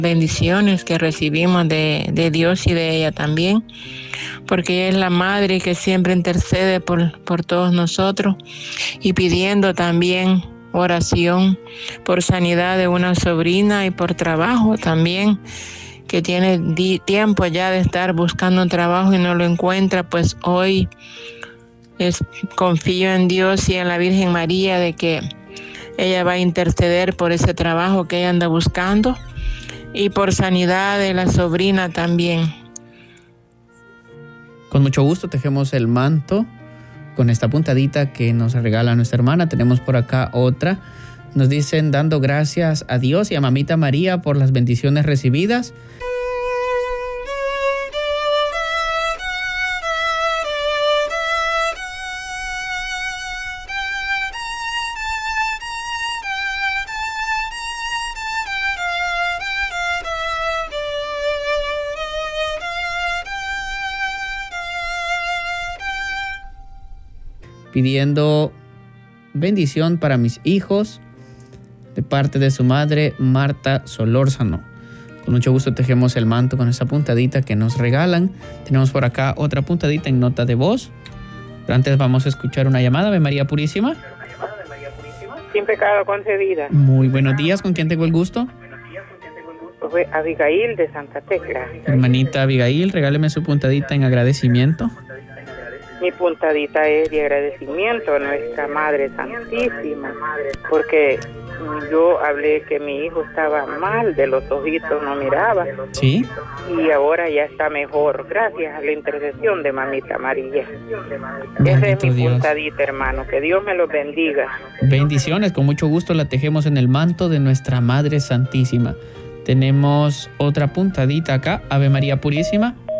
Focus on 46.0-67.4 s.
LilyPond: \new Staff \with { instrumentName = "violin" } { \time 4/4 \tempo 4 = 94 b'2 cis''4 d''4 | e''4 fis''4 e''4 d''4 | e''4 fis''2. | g''4 ais''4 a''4 ais''4 |
g''4 a''4 ais''4 a''8 g''8 | f''4 g''8 f''8 e''4 d''4~ | d''4 dis''4 f''4 g''4~ | g''4 f''2 g''4 | }